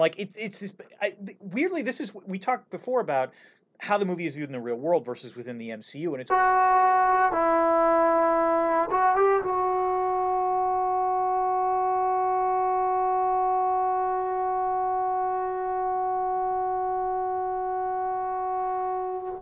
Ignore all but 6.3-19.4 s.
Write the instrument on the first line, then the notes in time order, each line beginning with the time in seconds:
trombone
6.30 F#4
7.31 E4
8.90 F#4
9.15 G4
9.43 F#4